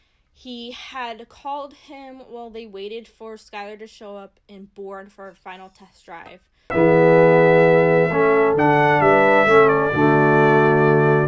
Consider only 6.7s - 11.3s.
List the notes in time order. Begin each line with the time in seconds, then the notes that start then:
6.70 E3 B3 G#4 E5
8.10 A3 C#4 A4
8.54 D3 D4 F#5
9.00 G3 B4 E5
9.45 A3 C#4 A4
9.68 D5
9.93 D3 A3 F#4